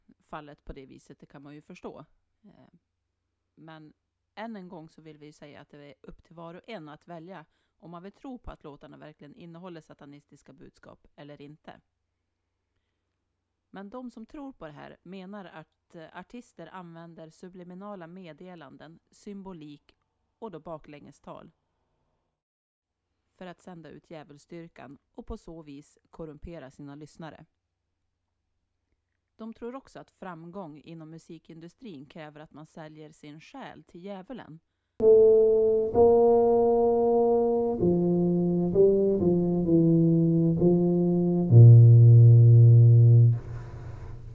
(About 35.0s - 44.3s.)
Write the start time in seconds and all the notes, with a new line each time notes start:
35.00 A3
35.93 A#3
37.80 F3
38.73 G3
39.20 F3
39.64 E3
40.59 F3
41.50 A#2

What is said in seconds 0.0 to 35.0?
fallet på det viset, det kan man ju förstå. Eh, men än en gång så vill vi säga att det är upp till var och en att välja om man vill tro på att låtarna verkligen innehåller satanistiska budskap eller inte. Men de som tror på det här menar att eh, artister använder subliminala meddelanden, symbolik och då baklängestal. för att sända ut djävulsdyrkan och på så vis korrumpera sina lyssnare. De tror också att framgång inom musikindustrin kräver att man säljer sin själ till djävulen.